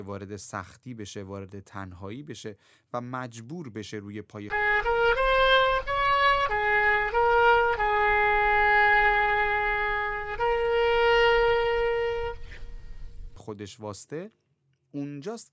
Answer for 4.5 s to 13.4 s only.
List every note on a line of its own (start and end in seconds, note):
4.50 4.83 G#4
4.84 5.16 A#4
5.16 5.81 C5
5.86 6.49 C#5
6.49 7.12 G#4
7.12 7.77 A#4
7.77 10.38 G#4
10.38 12.33 A#4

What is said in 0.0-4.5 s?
وارد سختی بشه وارد تنهایی بشه و مجبور بشه روی پای